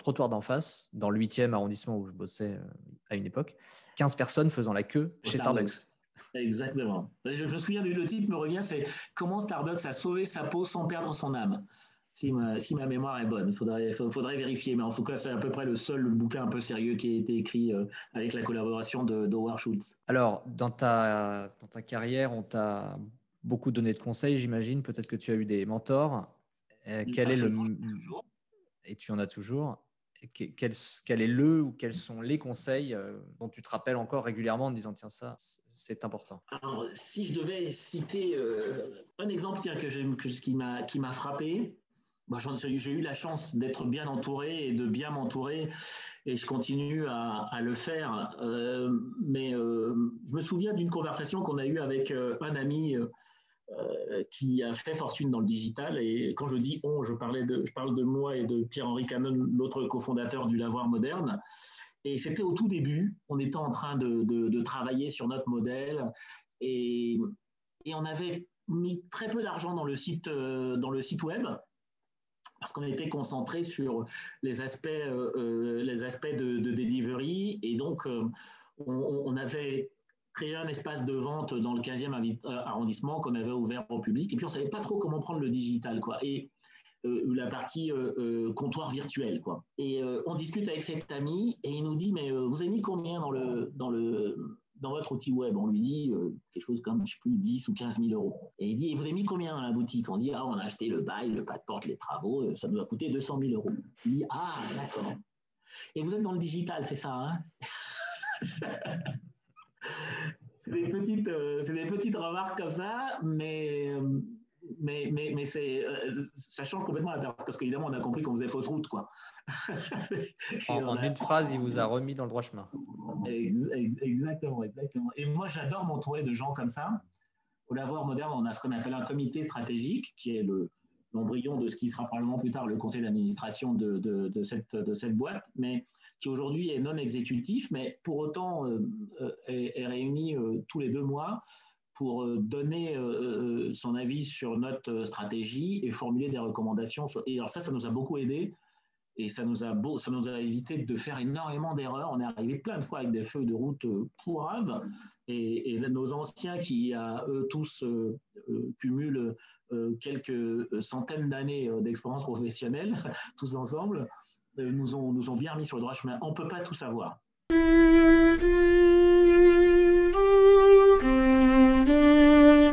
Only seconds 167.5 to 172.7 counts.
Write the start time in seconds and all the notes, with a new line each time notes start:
167.50 E4
168.40 F4
170.13 G4
171.01 C4
171.86 D4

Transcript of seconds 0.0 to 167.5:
trottoir d'en face, dans le 8e arrondissement où je bossais euh, à une époque, 15 personnes faisant la queue chez Starbucks. Exactement. Je, me souviens du le titre me revient, c'est comment Starbucks a sauvé sa peau sans perdre son âme? Si ma, si ma mémoire est bonne, il faudrait, faudrait, vérifier. Mais en tout cas, c'est à peu près le seul bouquin un peu sérieux qui a été écrit euh, avec la collaboration de, de Schultz. Alors, dans ta, dans ta carrière, on t'a beaucoup donné de conseils, j'imagine. Peut-être que tu as eu des mentors. Euh, quel est le et tu en as toujours. Quel, quel, est le ou quels sont les conseils euh, dont tu te rappelles encore régulièrement en disant tiens ça c'est important. Alors si je devais citer euh, un exemple tiens, que, qui m'a qui m'a frappé, bah, j'ai eu la chance d'être bien entouré et de bien m'entourer et je continue à, à le faire. mais je me souviens d'une conversation qu'on a eue avec un ami euh, qui a fait fortune dans le digital. Et quand je dis on, je, parle de moi et de Pierre-Henri Canon, l'autre cofondateur du Lavoir Moderne. Et c'était au tout début, on était en train de, travailler sur notre modèle et, on avait mis très peu d'argent dans, le site, euh, dans le site web parce qu'on était concentré sur les aspects, euh, les aspects de, de, delivery et donc on, on avait créer un espace de vente dans le 15e euh, arrondissement qu'on avait ouvert au public. Et puis, on ne savait pas trop comment prendre le digital, quoi. Et euh, la partie euh, comptoir virtuel, quoi. Et on discute avec cet ami et il nous dit, mais vous avez mis combien dans, le, dans, le, dans votre outil web? On lui dit quelque chose comme, je sais plus, 10 ou 15 000 euros. Et il dit, et vous avez mis combien dans la boutique? On dit, ah, on a acheté le bail, le pas de porte, les travaux, ça nous a coûté 200 000 euros. Il dit, ah, d'accord. Et vous êtes dans le digital, c'est ça, hein? c'est des petites, euh, c'est des petites remarques comme ça, mais mais, mais, mais c'est, euh, ça change complètement la parce qu'évidemment, on a compris qu'on faisait fausse route. Quoi. en, une phrase, il vous a remis dans le droit chemin. Exactement, exactement. Et moi, j'adore m'entourer de gens comme ça. Au Lavoir moderne, on a ce qu'on appelle un comité stratégique, qui est le, l'embryon de ce qui sera probablement plus tard le conseil d'administration de, cette, boîte, mais qui aujourd'hui est non exécutif, mais pour autant euh, euh, est, réuni euh, tous les deux mois pour donner son avis sur notre stratégie et formuler des recommandations. Et alors ça, ça nous a beaucoup aidé et ça nous a, ça nous a évité de faire énormément d'erreurs. On est arrivé plein de fois avec des feuilles de route pourraves et, et nos anciens qui, à eux tous, cumulent quelques centaines d'années d'expérience professionnelle, tous ensemble, euh, nous ont, nous ont bien mis sur le droit chemin. On ne peut pas tout savoir.